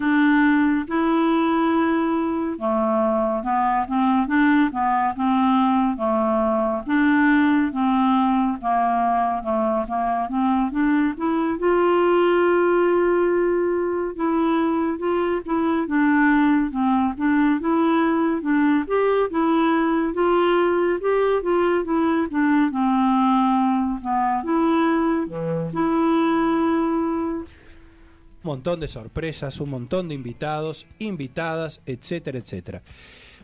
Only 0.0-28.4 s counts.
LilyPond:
\new Staff \with { instrumentName = "clarinet" } { \time 4/4 \tempo 4 = 70 d'4 e'2 a4 | b8 c'8 d'8 b8 c'4 a4 | d'4 c'4 ais4 a8 ais8 | c'8 d'8 e'8 f'2~ f'8~ |
f'8 e'4 f'8 e'8 d'4 c'8 | d'8 e'4 d'8 g'8 e'4 f'8~ | f'8 g'8 f'8 e'8 d'8 c'4. | b8 e'4 e8 e'2 | }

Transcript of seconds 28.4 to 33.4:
montón de sorpresas, un montón de invitados, invitadas, etcétera, etcétera.